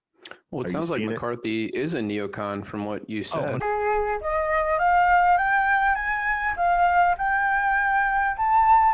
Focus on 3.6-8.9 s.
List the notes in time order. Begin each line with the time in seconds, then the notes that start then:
3.60 G#4
4.20 D#5
4.79 F5
5.37 G5
5.95 G#5
6.56 F5
7.17 G5
8.36 A5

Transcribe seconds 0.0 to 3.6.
Well, it you sounds like? McCarthy is a neocon from what you Oh, said.